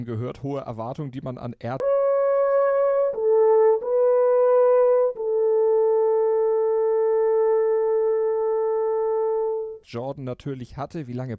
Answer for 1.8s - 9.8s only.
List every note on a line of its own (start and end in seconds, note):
1.80 3.13 C#5
3.14 3.80 A4
3.82 5.15 B4
5.15 9.82 A4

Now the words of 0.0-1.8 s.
gehört, hohe Erwartungen, die man an Air